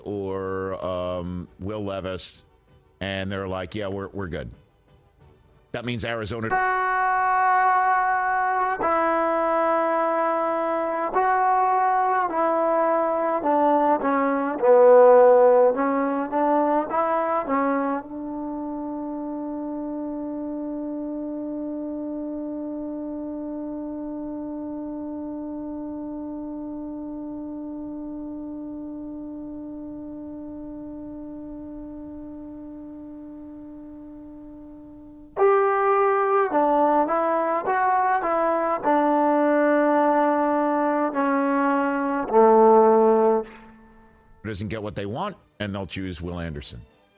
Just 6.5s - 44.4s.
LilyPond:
\new Staff \with { instrumentName = "trombone" } { \time 4/4 \tempo 4 = 52 fis'2 e'2 | fis'4 e'4 d'8 cis'8 b4 | cis'8 d'8 e'8 cis'8 d'2~ | d'1~ |
d'1~ | d'1~ | d'4 g'4 d'8 e'8 fis'8 e'8 | d'2 cis'4 a4 | }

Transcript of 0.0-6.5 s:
or um, Will Levis, and they're like, "Yeah, we're we're good." That means Arizona